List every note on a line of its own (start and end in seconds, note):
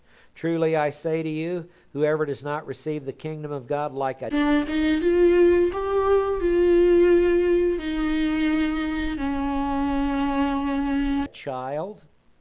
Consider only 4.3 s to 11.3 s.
4.31 4.66 D4
4.67 5.01 D#4
5.01 5.71 F4
5.72 6.40 G4
6.40 7.79 F4
7.79 9.17 D#4
9.17 11.26 C#4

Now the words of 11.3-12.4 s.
child